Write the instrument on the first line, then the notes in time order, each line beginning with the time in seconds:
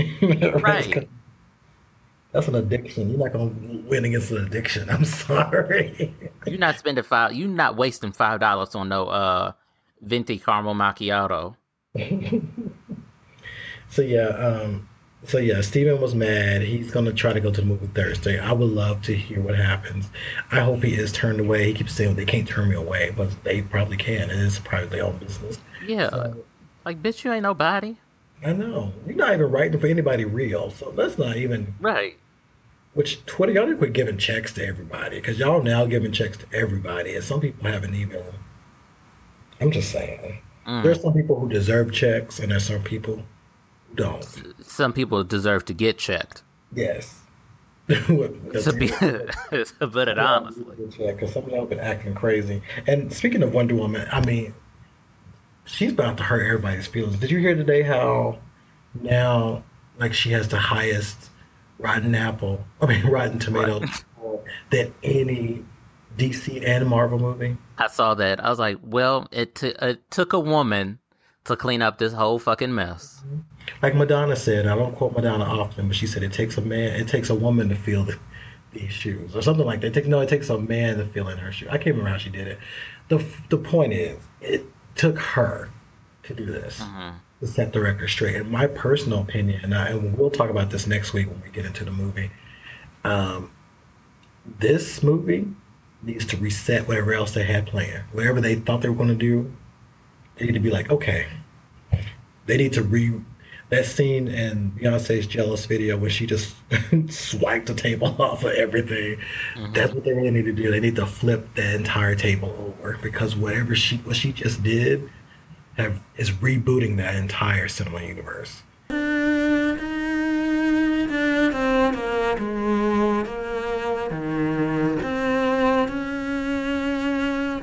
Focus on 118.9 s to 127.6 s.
cello
118.90 D4
119.78 D#4
121.09 D4
121.52 C4
121.93 A#3
122.38 G#3
123.25 A#3
124.10 D#3
125.02 C4
125.88 C#4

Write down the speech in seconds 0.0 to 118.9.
right. That's an addiction. You're not going to win against an addiction. I'm sorry. you're not spending five. You're not wasting five dollars on no uh venti caramel macchiato. so yeah, um, so yeah, Stephen was mad. He's gonna try to go to the movie Thursday. I would love to hear what happens. I hope he is turned away. He keeps saying they can't turn me away, but they probably can. And It is probably their own business. Yeah, so, like bitch, you ain't nobody. I know. You're not even writing for anybody real, so that's not even right. Which Twitter, y'all need to quit giving checks to everybody because y'all now giving checks to everybody, and some people haven't even. I'm just saying. Mm. There's some people who deserve checks, and there's some people don't. Some people deserve to get checked. Yes. to be, to put it honestly, because some of y'all been acting crazy. And speaking of Wonder Woman, I mean, she's about to hurt everybody's feelings. Did you hear today how now, like, she has the highest Rotten Apple, I mean Rotten Tomato right. than any DC and Marvel movie. I saw that. I was like, well, it, t- it took a woman to clean up this whole fucking mess. Like Madonna said, I don't quote Madonna often, but she said it takes a man, it takes a woman to feel the, these shoes, or something like that. It take, no, it takes a man to feel in her shoes. I can't remember how she did it. the The point is, it took her to do this Mhm. to set the record straight. In my personal opinion, and, I, and we'll talk about this next week when we get into the movie. Um, this movie needs to reset whatever else they had planned. Whatever they thought they were going to do, they need to be like, okay. They need to re that scene in Beyonce's Jealous video where she just swiped the table off of everything. Mm-hmm. That's what they really need to do. They need to flip the entire table over because whatever she what she just did have is rebooting that entire cinema universe.